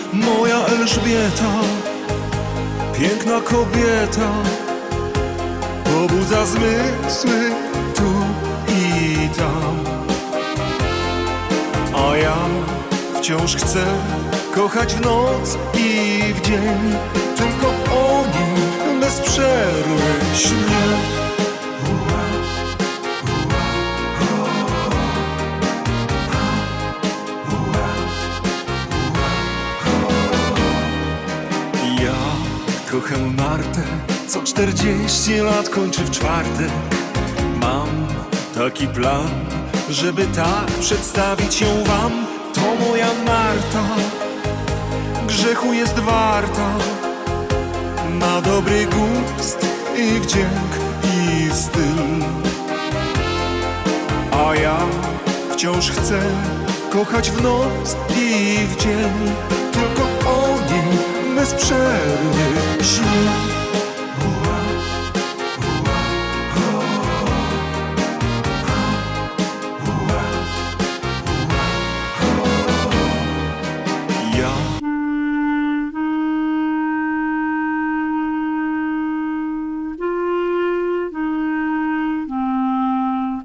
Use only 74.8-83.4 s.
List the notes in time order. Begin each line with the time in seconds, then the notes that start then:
74.80 D4
75.91 D#4
79.98 F4
81.11 D#4
82.26 C4